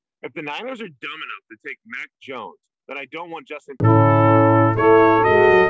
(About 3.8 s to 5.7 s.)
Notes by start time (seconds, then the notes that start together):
3.80 A2 C#4 E4 A4
4.75 A3 E4 A4 C#5
5.22 G#3 F#4 D#5
5.49 F#3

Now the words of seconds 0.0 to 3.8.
If the Niners are dumb enough to take Mac Jones, then I don't want Justin